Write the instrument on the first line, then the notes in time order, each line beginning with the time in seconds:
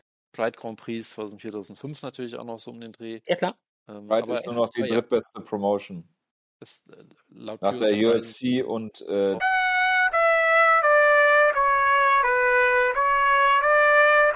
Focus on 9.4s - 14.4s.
trumpet
9.40 F#5
10.12 E5
10.82 D5
11.54 C#5
12.23 B4
12.94 C#5
13.61 D5